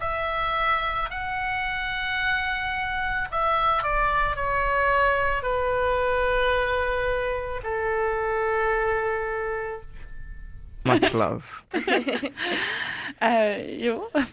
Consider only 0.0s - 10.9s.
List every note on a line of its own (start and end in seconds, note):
0.00 1.09 E5
1.10 3.28 F#5
3.31 3.82 E5
3.82 4.35 D5
4.35 5.42 C#5
5.42 7.61 B4
7.63 9.81 A4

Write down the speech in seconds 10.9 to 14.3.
Much love. Äh, ja,